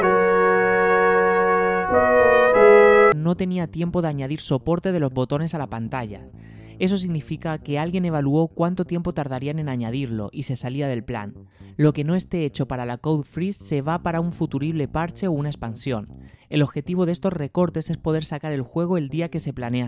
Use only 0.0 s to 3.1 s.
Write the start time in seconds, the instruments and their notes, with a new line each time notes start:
0.00 tuba F#3, trombone F#4, horn A#4, trumpet C#5
1.89 tuba B3, horn B4, trumpet D#5
2.20 tuba A#3
2.52 tuba G#3, trombone G#4, trumpet E5